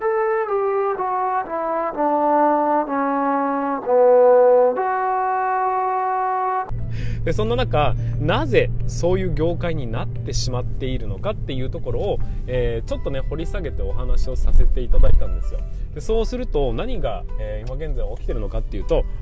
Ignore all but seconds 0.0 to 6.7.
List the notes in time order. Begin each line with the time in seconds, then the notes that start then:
0.00 A4
0.48 G4
0.97 F#4
1.45 E4
1.93 D4
2.86 C#4
3.84 B3
4.75 F#4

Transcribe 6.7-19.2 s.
でそんな中なぜそういう業界になってしまっているのかっていうところを、えー、ちょっとね掘り下げてお話をさせていただいたんですよ。でそうすると何が、えー、今現在起きてるのかっていうと